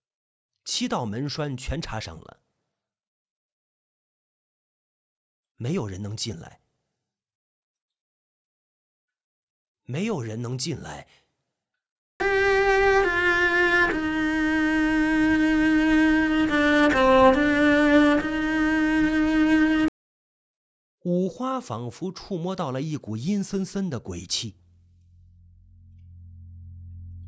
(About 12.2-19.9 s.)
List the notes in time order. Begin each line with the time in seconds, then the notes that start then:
12.20 G4
13.04 F4
13.91 D#4
16.49 D4
16.93 C4
17.34 D4
18.20 D#4